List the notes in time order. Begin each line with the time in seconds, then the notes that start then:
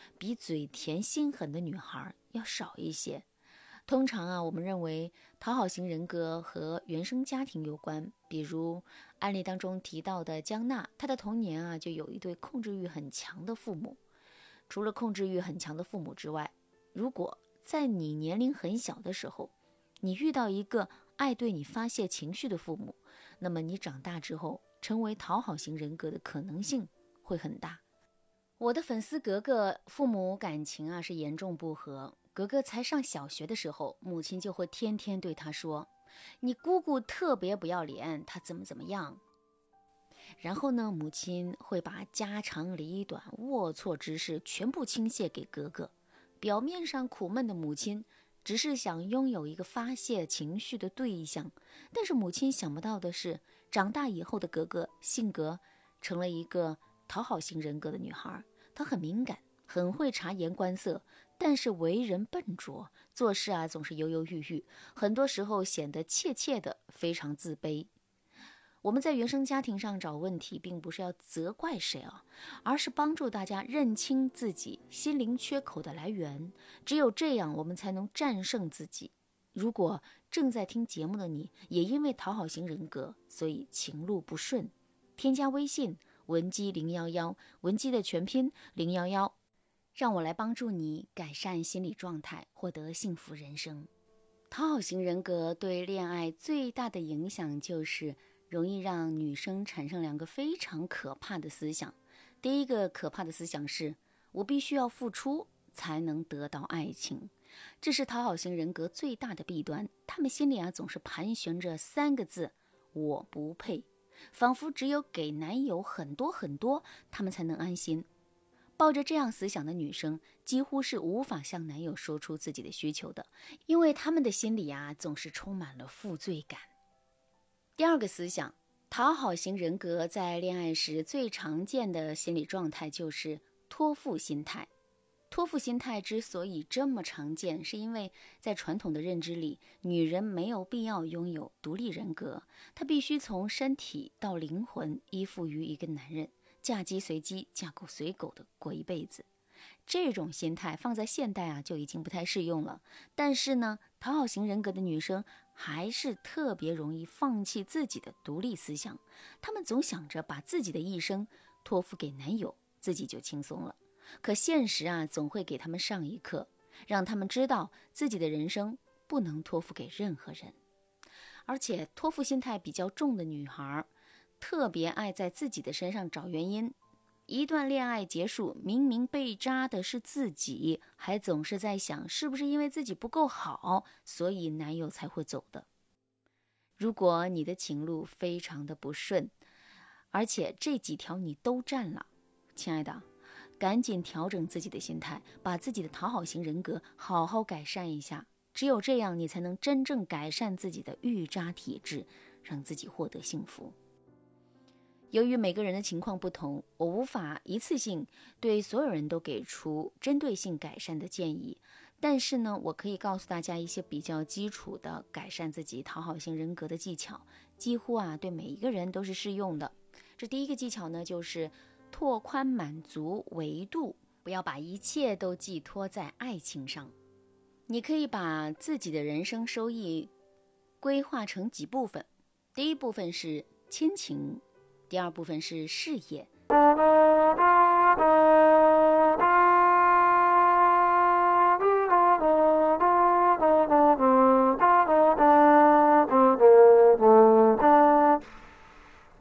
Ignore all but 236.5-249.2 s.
236.50 D4
236.76 D#4
237.37 F4
237.98 D#4
239.19 F4
241.59 G4
241.89 F4
242.19 D#4
242.79 F4
243.39 D#4
243.68 D4
243.97 C4
244.60 F4
244.86 D#4
245.17 D4
246.10 C4
246.38 A#3
246.98 A3
247.61 D4